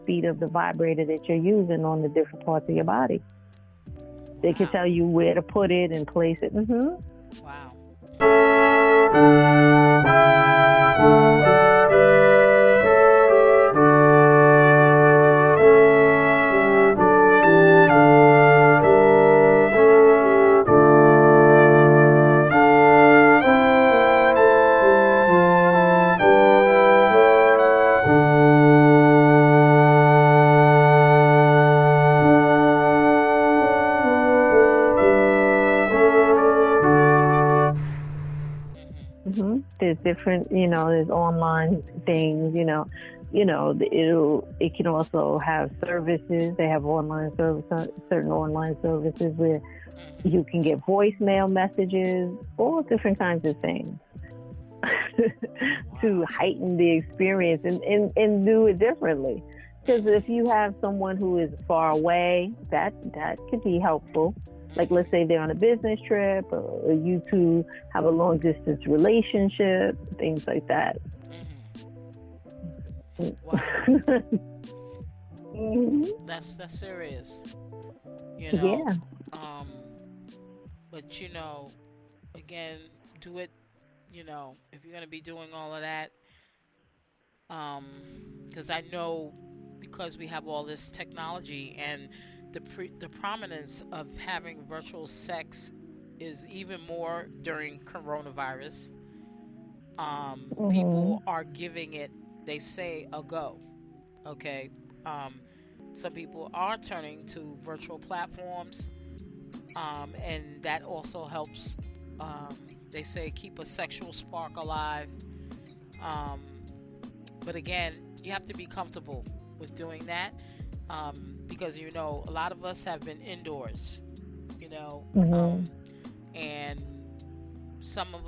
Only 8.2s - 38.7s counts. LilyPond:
<<
  \new Staff \with { instrumentName = "trumpet" } { \time 4/4 \tempo 4 = 65 e''4 fis''4 g''4 fis''4 | e''2 d''2 | e''4. d''8 a''8 f''4 e''8~ | e''4. d''2 f''8~ |
f''8 g''4 a''2 g''8~ | g''4 fis''2.~ | fis''1~ | fis''4 e''4. d''4. | }
  \new Staff \with { instrumentName = "horn" } { \time 4/4 a'2 e''4. d''8~ | d''4 cis''4 a'2~ | a'4 g'8 a'8 g'8 a'4 ais'8~ | ais'8 a'8 g'8 f'2 a'8~ |
a'8 c''2. b'8~ | b'8 cis''4 a'2~ a'8~ | a'1 | b'2 a'2 | }
  \new Staff \with { instrumentName = "trombone" } { \time 4/4 cis'4 d'4 e'4 a8 a'8 | b'4 a'8 g'8 fis'2 | cis'4. d'2~ d'8~ | d'8 cis'4 a2 d'8~ |
d'8 e'2 f'8 e'8 d'8 | e'4. d'2~ d'8~ | d'1~ | d'2 cis'4 fis'4 | }
  \new Staff \with { instrumentName = "tuba" } { \time 4/4 a4 d4 cis4 d8 fis8 | g4 a4 d2 | a4 g8 fis8 e8 d4 g8~ | g8 a4 d2 d'8~ |
d'8 c'8 ais8 a8 g8 f4 g8~ | g8 a4 d2~ d8~ | d2 d'4. cis'8 | b8 a8 g4 a4 d4 | }
>>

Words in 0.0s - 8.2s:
speed of the vibrator that you're using on the different parts of your body. They can tell you where to put it and place it. hmm Wow.